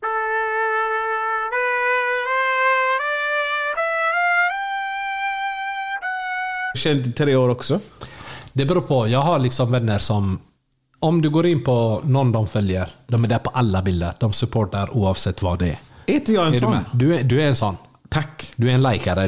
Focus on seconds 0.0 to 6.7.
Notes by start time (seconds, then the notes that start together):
0.02 A4
1.51 B4
2.25 C5
2.98 D5
3.75 E5
4.12 F5
4.49 G5
6.01 F#5